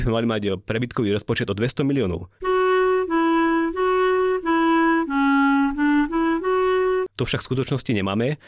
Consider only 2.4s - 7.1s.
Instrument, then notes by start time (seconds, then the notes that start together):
clarinet
2.42 F#4
3.07 E4
3.72 F#4
4.42 E4
5.06 C#4
5.74 D4
6.08 E4
6.40 F#4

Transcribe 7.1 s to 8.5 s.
To však v skutočnosti nemáme.